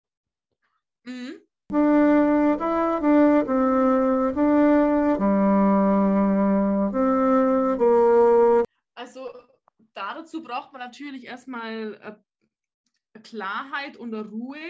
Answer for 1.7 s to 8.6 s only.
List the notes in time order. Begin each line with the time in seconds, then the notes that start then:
1.70 D4
2.59 E4
3.01 D4
3.46 C4
4.34 D4
5.18 G3
6.91 C4
7.78 A#3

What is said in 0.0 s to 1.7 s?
Mhm.